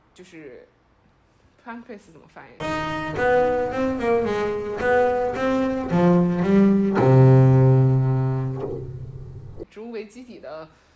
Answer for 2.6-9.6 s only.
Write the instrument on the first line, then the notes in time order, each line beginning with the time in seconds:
double bass
2.60 D#4
3.17 B3
3.72 C4
3.99 A#3
4.25 G#3
4.80 B3
5.35 C4
5.90 F3
6.42 G3
6.98 C3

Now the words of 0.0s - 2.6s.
就是。plant base 怎么翻译？